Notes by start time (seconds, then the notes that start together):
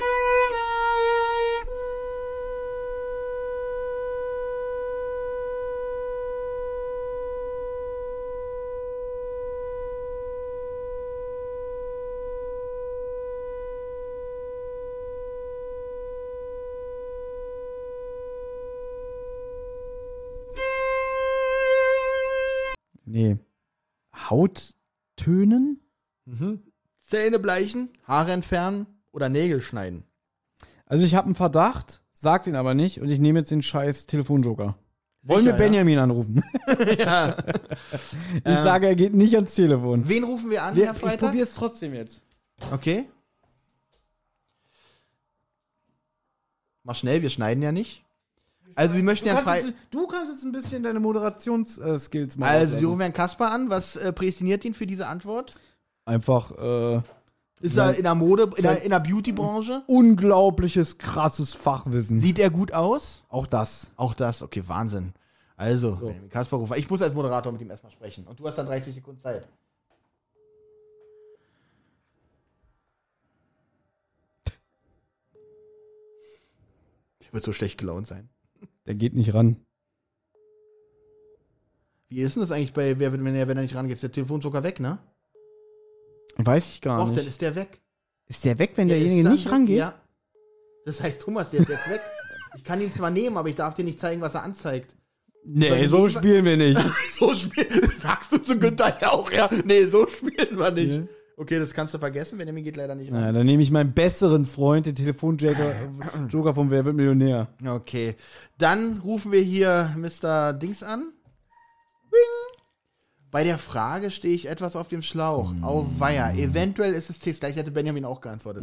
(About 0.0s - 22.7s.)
0.00 B4
0.51 A#4
1.66 B4
20.56 C5